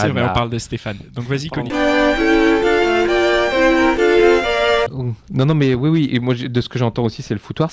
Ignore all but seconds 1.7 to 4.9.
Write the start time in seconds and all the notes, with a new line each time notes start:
1.70 B3 D4 D5 G5
2.16 C#4 E4 A4
2.59 D4 F4 F5
2.82 A3
3.06 A#3 D5 G5
3.50 C4 E4 C5
3.77 A#4
3.96 D4 F4 A4 F5
4.21 C4
4.43 A#3 A#4 D5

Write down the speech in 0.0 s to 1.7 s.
C'est vrai, là. on parle de Stéphane. Donc vas-y, Pardon.